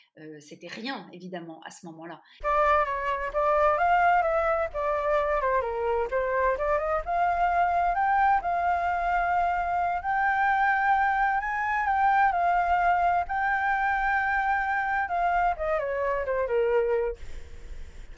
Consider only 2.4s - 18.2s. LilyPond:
\new Staff \with { instrumentName = "flute" } { \time 4/4 \tempo 4 = 130 d''4 cis''4 d''4 f''4 | e''4 d''4. c''8 ais'4 | c''4 d''8 dis''8 f''2 | g''4 f''2.~ |
f''8 g''2. gis''8~ | gis''8 g''4 f''2 g''8~ | g''2.~ g''8 f''8~ | f''8 dis''8 cis''4 c''8 ais'4. | }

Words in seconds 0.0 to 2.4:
euh, c'était rien évidemment à ce moment-là,